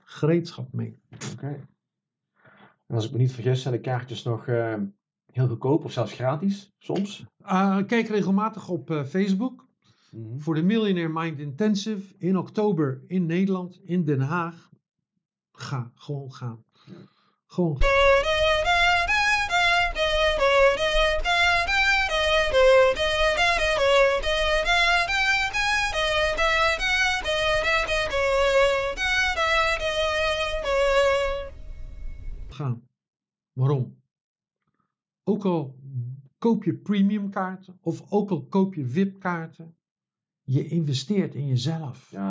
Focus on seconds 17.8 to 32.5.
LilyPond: \new Staff \with { instrumentName = "violin" } { \time 4/4 \tempo 4 = 140 cis''4 dis''4 f''4 gis''4 | f''4 dis''4 cis''4 dis''4 | f''4 g''4 dis''4 c''4 | dis''4 f''8 dis''8 cis''4 dis''4 |
f''4 g''4 gis''4 dis''4 | e''4 fis''4 dis''4 e''8 dis''8 | cis''2 fis''4 e''4 | dis''2 cis''2 | }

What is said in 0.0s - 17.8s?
gereedschap mee. Oké. En als ik me niet vergis, zijn de kaartjes nog eh, heel goedkoop of zelfs gratis soms. Uh, kijk regelmatig op uh, Facebook Mhm. voor de Millionaire Mind Intensive in oktober in Nederland, in Den Haag. Ga, gewoon gaan. Ja. Gewoon